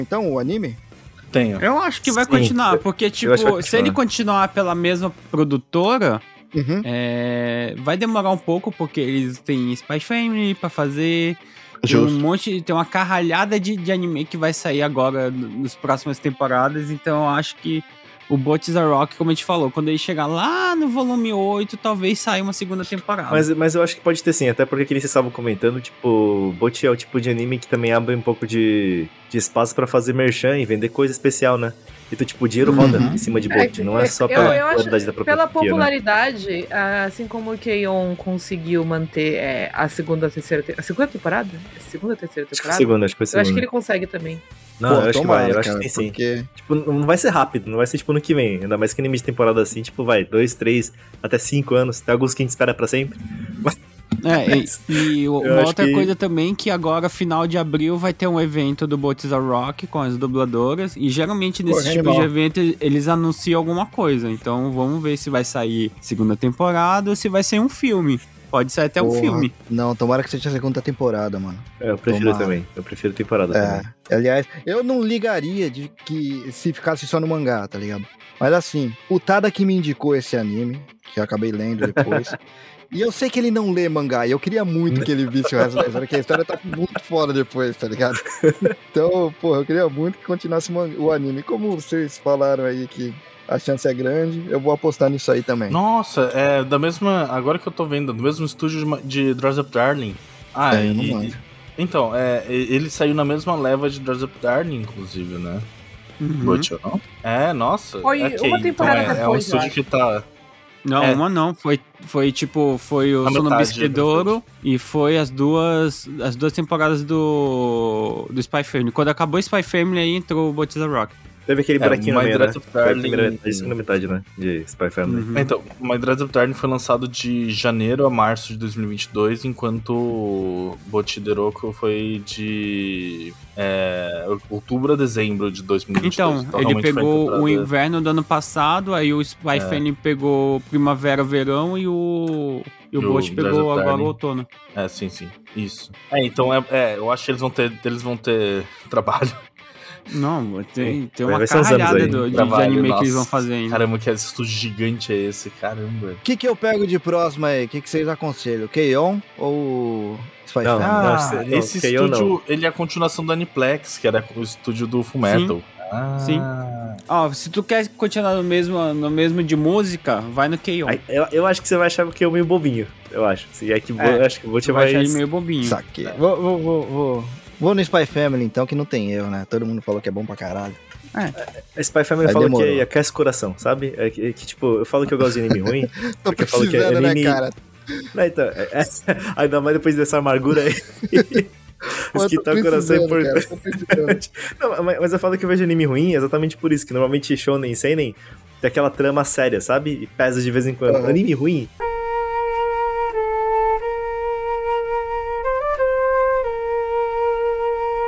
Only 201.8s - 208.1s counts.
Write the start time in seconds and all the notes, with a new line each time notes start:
201.80 A#4
203.13 A4
203.80 A#4
205.44 C5
205.60 D5
205.78 C5
206.43 A#4